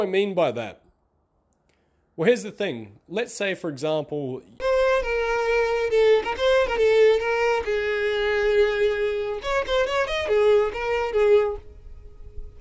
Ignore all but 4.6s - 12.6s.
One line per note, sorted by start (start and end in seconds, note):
4.60 5.02 C5
5.02 5.90 A#4
5.90 6.22 A4
6.24 6.35 A#4
6.37 6.67 C5
6.67 6.77 A#4
6.77 7.19 A4
7.19 7.63 A#4
7.65 9.40 G#4
9.42 9.64 C#5
9.66 9.86 C5
9.86 10.07 C#5
10.07 10.28 D#5
10.28 10.72 G#4
10.73 11.12 A#4
11.12 11.56 G#4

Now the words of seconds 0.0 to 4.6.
I mean by that? Well, here's the thing. Let's say, for example,